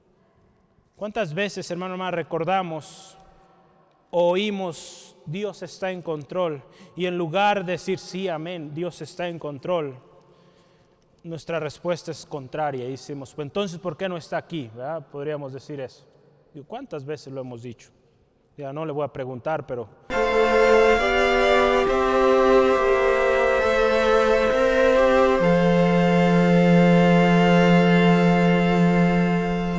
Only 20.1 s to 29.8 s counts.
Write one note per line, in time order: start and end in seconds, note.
20.10 20.97 A3
20.10 21.00 A4
20.10 20.98 C5
20.10 21.86 F5
20.97 21.85 B3
20.97 23.60 G4
20.97 21.87 D5
21.87 22.75 C4
21.87 29.78 C5
21.87 25.40 E5
22.75 23.62 A#3
23.60 24.50 A3
23.60 24.48 A4
24.51 25.39 C4
24.51 24.95 A#4
24.95 25.40 G4
25.39 29.78 F3
25.39 29.78 A4
25.39 29.78 F5